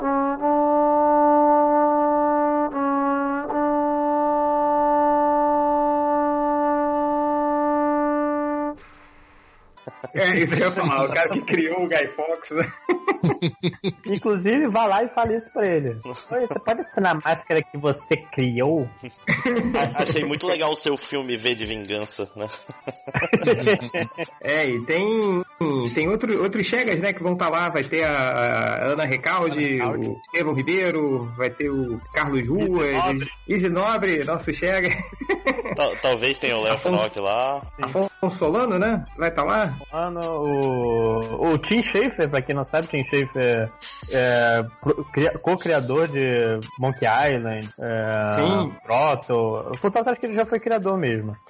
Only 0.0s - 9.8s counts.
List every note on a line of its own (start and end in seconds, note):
0.00 0.38 C#4
0.38 2.71 D4
2.71 3.49 C#4
3.51 8.77 D4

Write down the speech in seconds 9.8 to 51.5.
é, isso que eu ia falar, o cara que criou o Guy Fawkes, né? Inclusive, vá lá e fale isso pra ele. Oi, você pode assinar a máscara que você criou? Achei muito legal o seu filme V de Vingança, né? é, e tem, tem outro, outros chegas, né, que vão estar tá lá. Vai ter a Ana Recalde, Recalde. o Estevão Ribeiro, vai ter o Carlos Ruas, Izzy Nobre, nosso chega. talvez tenha o Léo Finock lá. Afonso Solano, né? Vai estar tá lá. Solano, o, o Tim Schafer, pra quem não sabe, Tim Schafer é, co-criador de Monkey Island, é, Sim. Proto. O Total acho que ele já foi criador mesmo.